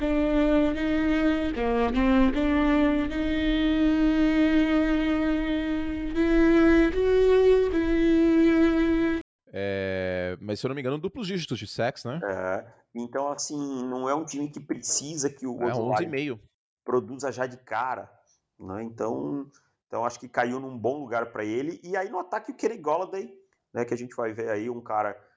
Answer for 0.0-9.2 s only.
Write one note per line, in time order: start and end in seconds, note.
0.00 0.75 D4
0.75 1.52 D#4
1.56 1.93 A#3
1.93 2.32 C4
2.34 3.09 D4
3.09 6.14 D#4
6.14 6.91 E4
6.93 7.70 F#4
7.71 9.21 E4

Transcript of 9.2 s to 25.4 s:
É, mas se eu não me engano, duplos dígitos de sacks, né? é, então assim, não é um time que precisa que o É, Ojulari 11,5. produza já de cara, né? Então, então acho que caiu num bom lugar para ele. E aí no ataque o Kenny Golladay, né, que a gente vai ver aí um cara